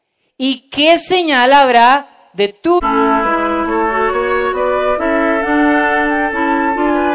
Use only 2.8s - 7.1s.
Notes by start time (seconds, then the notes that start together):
2.81 A3 C#4 E4 A4
3.22 G#3 E4 B4
3.65 A3 A4 C#5
3.90 F#4
4.12 A#3 C#5
4.52 B3 B4 D5
4.96 C#4 E4 A4 E5
5.41 D4 F#5
6.09 G5
6.32 C#4 E4 A5
6.73 D4 F4
6.86 G#5
6.94 B4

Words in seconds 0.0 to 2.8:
¿Y qué señal habrá de tu